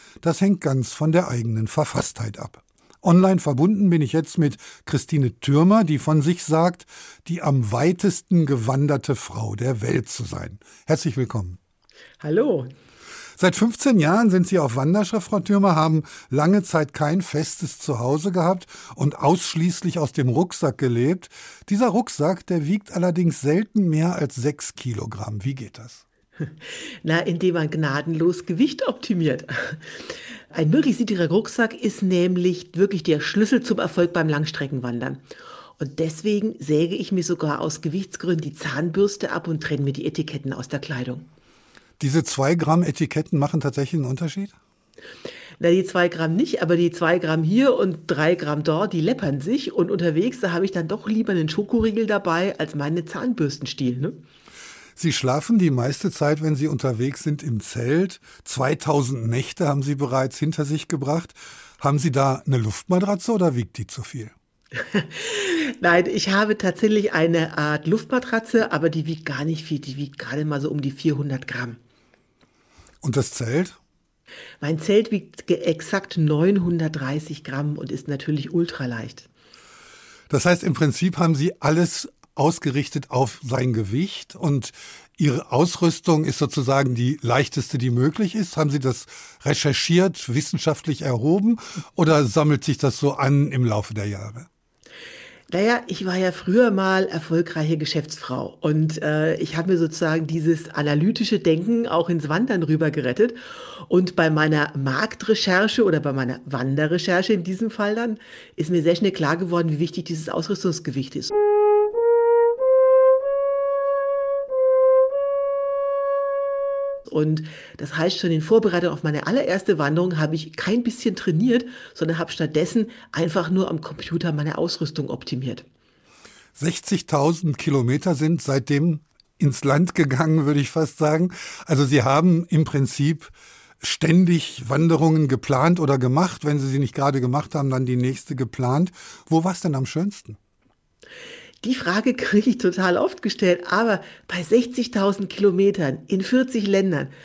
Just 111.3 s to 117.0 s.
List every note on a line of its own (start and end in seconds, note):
111.30 111.91 G#4
111.93 112.57 A#4
112.58 113.20 C5
113.20 114.47 C#5
114.48 115.10 C5
115.10 117.01 C#5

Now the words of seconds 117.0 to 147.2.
Und das heißt, schon in Vorbereitung auf meine allererste Wanderung habe ich kein bisschen trainiert, sondern habe stattdessen einfach nur am Computer meine Ausrüstung optimiert. 60.000 Kilometer sind seitdem ins Land gegangen, würde ich fast sagen. Also Sie haben im Prinzip ständig Wanderungen geplant oder gemacht. Wenn Sie sie nicht gerade gemacht haben, dann die nächste geplant. Wo war es denn am schönsten? Die Frage kriege ich total oft gestellt, aber bei 60.000 Kilometern in 40 Ländern